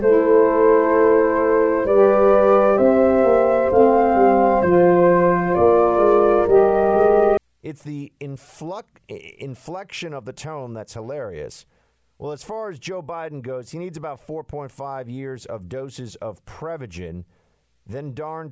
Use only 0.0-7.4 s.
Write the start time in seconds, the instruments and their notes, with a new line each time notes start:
0.00 tuba A3, saxophone E4, horn A4, flute C5
1.84 tuba G3, saxophone G4, horn B4, flute D5
2.77 tuba C4, horn C5, flute E5
3.23 tuba A#3
3.71 tuba A3, saxophone C4, flute F5
4.15 tuba G3
4.62 tuba F3, saxophone F4, flute C5
5.54 tuba A#3, horn A#4, flute D5
5.97 tuba G#3
6.47 tuba G3, saxophone G4, flute D#5
6.94 tuba G#3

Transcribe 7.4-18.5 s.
It's the influx, inflection of the tone that's hilarious. Well, as far as Joe Biden goes, he needs about 4.5 years of doses of Prevagen then darn